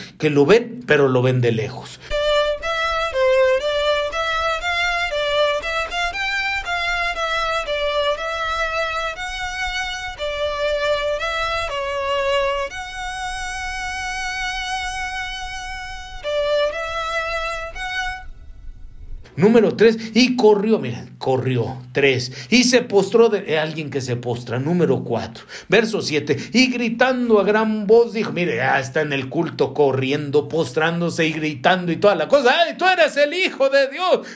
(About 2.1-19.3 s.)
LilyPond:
\new Staff \with { instrumentName = "violin" } { \time 4/4 \tempo 4 = 119 d''4 e''4 c''4 d''4 | e''4 f''4 d''4 e''8 f''8 | g''4 f''4 e''4 d''4 | e''2 fis''2 |
d''2 e''4 cis''4~ | cis''4 fis''2.~ | fis''1 | d''4 e''2 fis''4 | }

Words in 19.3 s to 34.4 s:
Número tres, y corrió, mira, corrió. Tres, y se postró de alguien que se postró Número 4, verso 7. Y gritando a gran voz dijo, mire, ya está en el culto corriendo, postrándose y gritando y toda la cosa. ¡Ay, tú eres el Hijo de Dios!